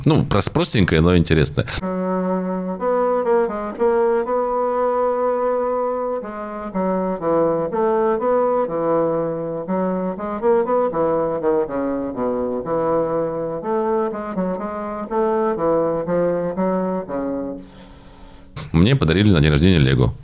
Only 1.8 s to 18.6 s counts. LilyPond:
\new Staff \with { instrumentName = "bassoon" } { \time 4/4 \tempo 4 = 122 fis2 b4 ais8 gis8 | ais4 b2.~ | b4 gis4 fis4 e4 | a4 b4 e2 |
fis4 gis8 ais8 b8 e4 dis8 | cis4 b,4 e2 | a4 gis8 fis8 gis4 a4 | e4 f4 fis4 cis4 | }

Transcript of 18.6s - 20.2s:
Мне подарили на день рождения Лего.